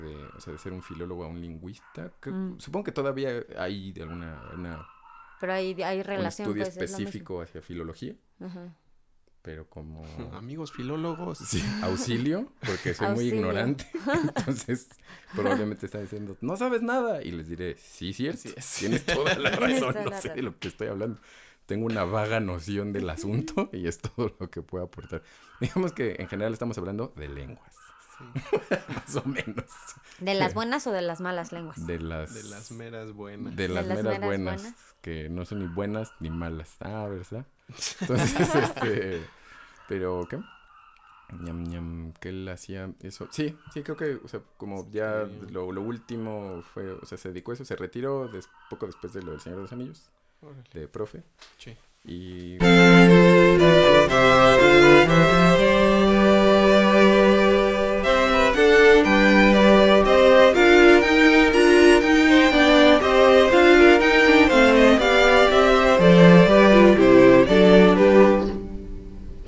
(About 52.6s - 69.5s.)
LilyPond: <<
  \new Staff \with { instrumentName = "violin" } { \time 4/4 \tempo 4 = 121 f''4 c''4 d''4 e''4 | f''4 e''4 d''2~ | d''2. e''4 | fis''4 g''4 d''4 dis''4 |
f''4 g''4 ais''4 g''4~ | g''4 dis''4 f''4 g''4 | f''8 dis''8 f''4 e''4 d''4~ | d''4 c''4 d''4 b'4 | }
  \new Staff \with { instrumentName = "violin" } { \time 4/4 a'2 b'4 c''4~ | c''8 b'8 c''2 b'4~ | b'2. c''8 b'8 | a'4 b'2 c''4 |
ais'2.~ ais'8 c''8 | d''4 c''4. ais'4. | c''4 d''4. c''4. | b'4 g'4 a'4 g'4 | }
  \new Staff \with { instrumentName = "viola" } { \time 4/4 c'4 f'2 g'4 | f'4 g'2.~ | g'1 | d'2 g'2 |
f'4 dis'4 f'4 dis'4 | d'4 g'4 f'4 dis'8 d'8 | c'4 g'2 a'4 | g'8 f'8 e'4 d'2 | }
  \new Staff \with { instrumentName = "cello" } { \time 4/4 f2 e8 d8 c4 | d4 e8 f8 g2~ | g2. c'4 | d'4 g2 c'4 |
d'4 dis'4 d'4 dis'4 | b4 c'4 d'4 dis'4 | a4 b4 c'4 f4 | g4 c4 fis4 g4 | }
>>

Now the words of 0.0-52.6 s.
de, o sea, de ser un filólogo a un lingüista. que- Mm. Supongo que todavía hay de alguna una- pero hay hay un relación estudio pues es específico hacia filología, Ajá. Pero como Amigos filólogos. sí, auxilio, porque soy muy ignorante, entonces probablemente está diciendo, no sabes nada, y les diré, sí, cierto, Así es. tienes toda la razón, no sé de lo que estoy hablando. Tengo una vaga noción del asunto y es todo lo que puedo aportar. Digamos que en general estamos hablando de lenguas, Sí. más o menos. de las buenas o de las malas lenguas De las, De las meras buenas. de las las meras meras buenas, buenas. que no son ni buenas ni malas. Ah, ¿verdad? Entonces, este, Pero, ¿qué? Ñam, ñam, que él hacía eso. Sí, sí, creo que, o sea, como ya Sí. lo, lo último fue, o sea, se dedicó a eso, se retiró des- poco después de lo del Señor de los Anillos, Órale. de profe. Sí. Y